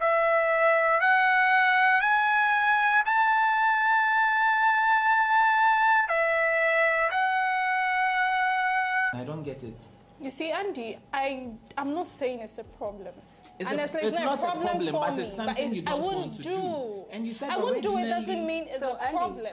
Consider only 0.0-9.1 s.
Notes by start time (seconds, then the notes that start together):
0.00 E5
1.00 F#5
2.01 G#5
3.05 A5
6.08 E5
7.10 F#5